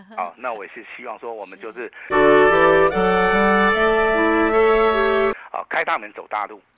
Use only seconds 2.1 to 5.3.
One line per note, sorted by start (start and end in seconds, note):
2.10 2.50 D3
2.10 2.49 F#4
2.10 2.91 A4
2.10 2.89 D5
2.49 2.90 E3
2.49 2.90 G4
2.89 3.31 F#3
2.89 4.13 A4
2.89 4.52 D5
2.89 3.70 F#5
3.31 3.72 G3
3.73 5.33 A3
3.73 5.33 E5
4.13 4.51 E4
4.51 4.91 A4
4.51 5.33 C#5
4.92 5.33 G4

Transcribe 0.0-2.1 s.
好，那我也是希望说，我们就是